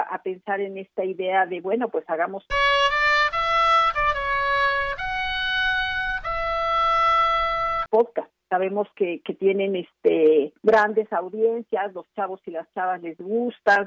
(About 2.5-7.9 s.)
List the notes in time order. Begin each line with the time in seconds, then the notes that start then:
2.50 C#5
2.90 D5
3.32 E5
3.94 D5
4.13 C#5
4.97 F#5
6.23 E5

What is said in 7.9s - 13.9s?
podcast sabemos que, que tienen este grandes audiencias, los chavos y las chavas les gustan,